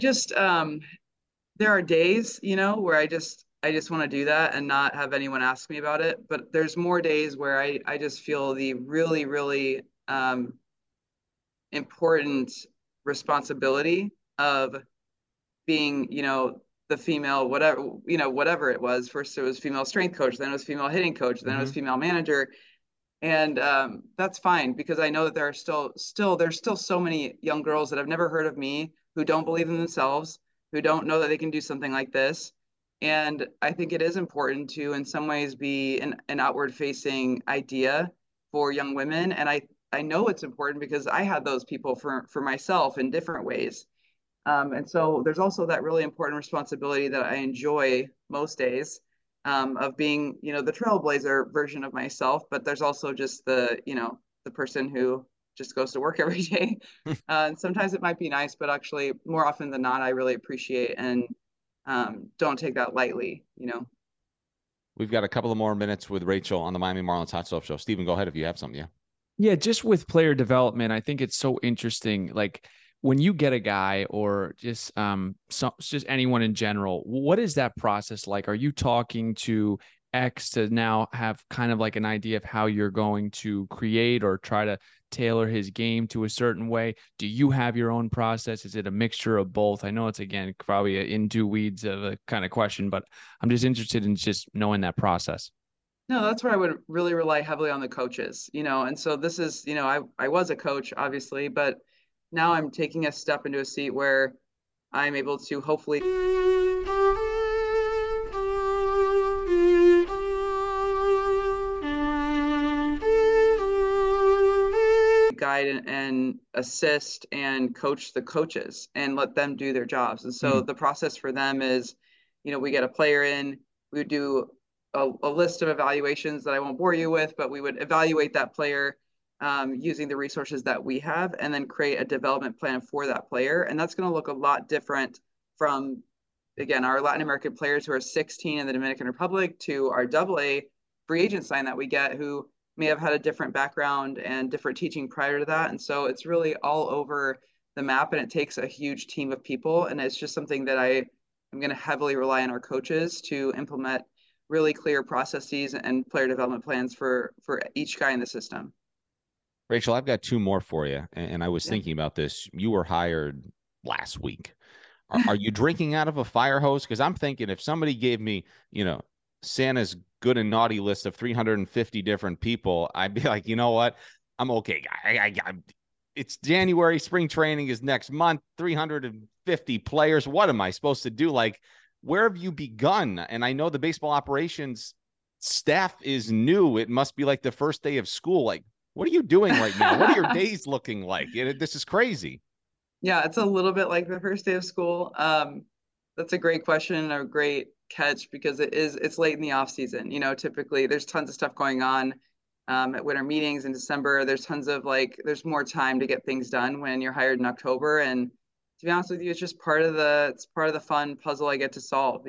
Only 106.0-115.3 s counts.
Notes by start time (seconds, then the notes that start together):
106.00 F#4
106.86 G4
107.15 A4
108.32 G4
109.46 F4
110.08 G4
111.81 D4
113.01 A4
113.58 G4
114.72 A4